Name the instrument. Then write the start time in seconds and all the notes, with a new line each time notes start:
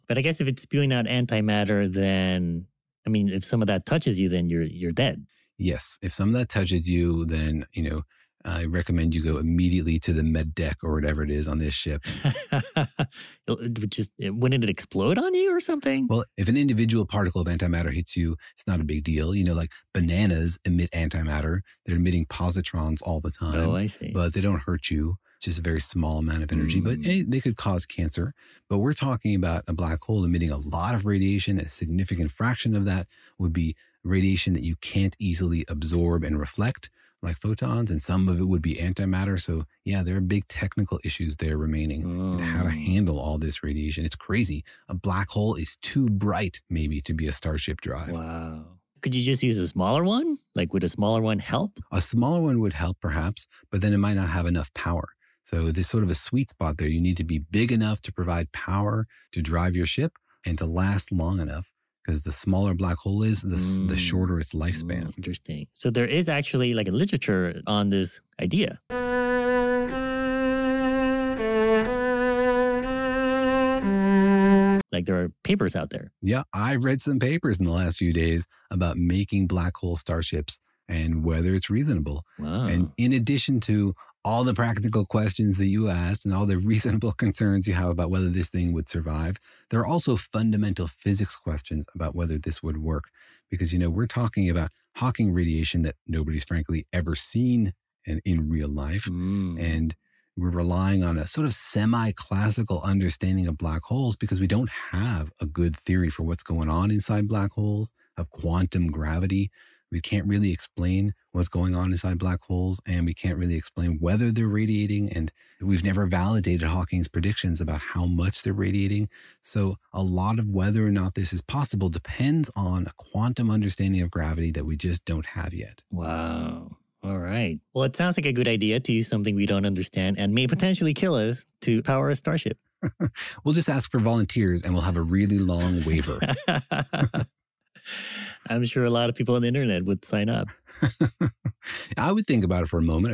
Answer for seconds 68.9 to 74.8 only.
cello
68.90 B3
69.90 C4
71.37 A3
71.85 B3
72.83 C4
73.81 G3